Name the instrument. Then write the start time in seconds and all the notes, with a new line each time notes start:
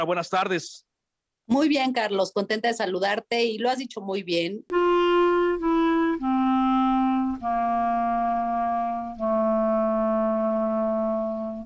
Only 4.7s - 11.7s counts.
clarinet
4.70 F4
5.58 E4
6.18 C4
7.40 A#3
9.16 A3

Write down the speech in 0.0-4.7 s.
Buenas tardes. Muy bien, Carlos, contenta de saludarte y lo has dicho muy bien.